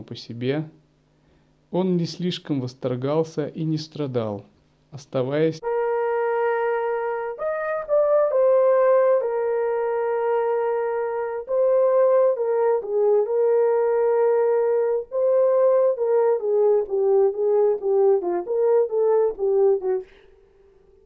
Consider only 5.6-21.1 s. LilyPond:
\new Staff \with { instrumentName = "horn" } { \time 4/4 \tempo 4 = 133 ais'1 | dis''4 d''4 c''2 | ais'1~ | ais'4 c''2 ais'4 |
gis'4 ais'2.~ | ais'4 c''2 ais'4 | gis'4 g'4 gis'4 g'4 | f'8 ais'4 a'4 g'4 fis'8 | }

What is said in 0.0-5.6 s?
по себе, он не слишком восторгался и не страдал, оставаясь